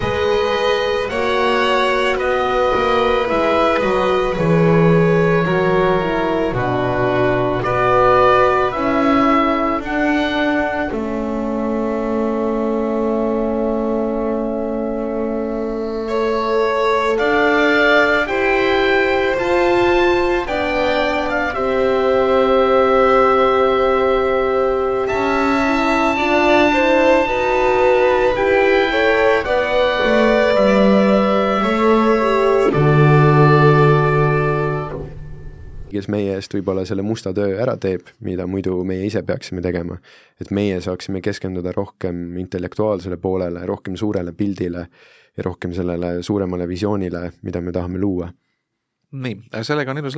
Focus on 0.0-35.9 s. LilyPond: <<
  \new Staff \with { instrumentName = "oboe" } { \time 4/4 \tempo 4 = 55 dis''4 fis''4 dis''4 e''8 dis''8 | cis''2 b'4 d''4 | e''4 fis''4 e''2~ | e''2.~ e''8. f''16~ |
f''8. g''4 a''4 g''8. f''16 e''16~ | e''2. a''4~ | a''2 g''4 fis''4 | e''2 d''2 | }
  \new Staff \with { instrumentName = "violin" } { \time 4/4 b'4 cis''4 b'2~ | b'4 ais'4 fis'4 b'4~ | b'8 a'2.~ a'8~ | a'2~ a'8. cis''4 d''16~ |
d''8. c''2 d''4 c''16~ | c''2. e''4 | d''8 c''8 b'4. cis''8 d''4~ | d''4 cis''4 a'2 | }
  \new Staff \with { instrumentName = "horn" } { \time 4/4 gis'4 fis'2 e'8 fis'8 | gis'4 fis'8 e'8 d'4 fis'4 | e'4 d'4 cis'2~ | cis'2~ cis'8. a'4~ a'16~ |
a'8. g'4 f'4 d'4 g'16~ | g'2.~ g'8 e'8 | f'8 e'8 fis'4 g'8 a'8 b'4~ | b'4 a'8 g'8 fis'2 | }
  \new Staff \with { instrumentName = "double bass" } { \time 4/4 gis4 ais4 b8 ais8 gis8 fis8 | e4 fis4 b,4 b4 | cis'4 d'4 a2~ | a2.~ a8. d'16~ |
d'8. e'4 f'4 b4 c'16~ | c'2. cis'4 | d'4 dis'4 e'4 b8 a8 | g4 a4 d2 | }
>>